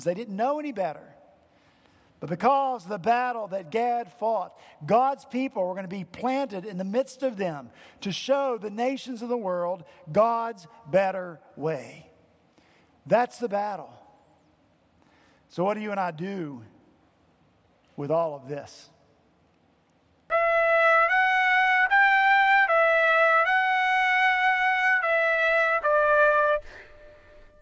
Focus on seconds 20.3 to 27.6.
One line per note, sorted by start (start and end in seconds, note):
20.30 21.09 E5
21.09 21.88 F#5
21.89 22.68 G5
22.68 23.45 E5
23.45 25.02 F#5
25.02 25.80 E5
25.82 26.61 D5